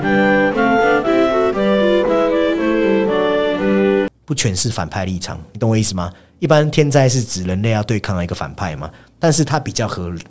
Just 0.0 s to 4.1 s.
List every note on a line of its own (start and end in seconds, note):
0.00 0.51 G3
0.00 0.52 D4
0.00 0.54 B4
0.00 0.53 G5
0.52 0.78 A3
0.52 0.78 C4
0.52 1.03 A4
0.52 1.02 F5
0.79 1.05 B3
0.79 1.05 D4
1.02 1.52 C4
1.02 1.30 E4
1.02 1.29 G4
1.02 1.53 E5
1.30 1.53 F#4
1.30 1.53 A4
1.52 2.03 G3
1.52 1.78 G4
1.52 2.54 B4
1.52 2.06 D5
1.80 2.05 F4
2.06 2.57 G#3
2.06 3.07 E4
2.06 2.30 E5
2.30 2.56 D5
2.54 2.81 A3
2.54 3.56 A4
2.54 3.07 C5
2.81 3.06 G3
3.06 3.57 F#3
3.06 4.08 D4
3.06 3.58 D5
3.58 4.08 G3
3.58 4.08 G4
3.58 4.08 B4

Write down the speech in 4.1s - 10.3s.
不全是反派立场，你懂我意思吗？一般天灾是指人类要对抗一个反派嘛，但是它比较和